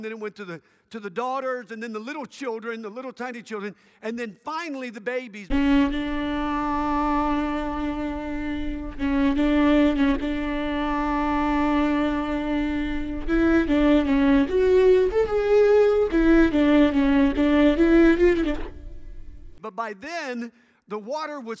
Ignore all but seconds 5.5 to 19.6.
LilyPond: \new Staff \with { instrumentName = "viola" } { \time 4/4 \tempo 4 = 147 cis'4 d'2.~ | d'1~ | d'8 cis'4 d'4. cis'8 d'8~ | d'1~ |
d'2. e'4 | d'4 cis'4 fis'4. a'8 | gis'2 e'4 d'4 | cis'4 d'4 e'4 f'8 e'16 d'16 | }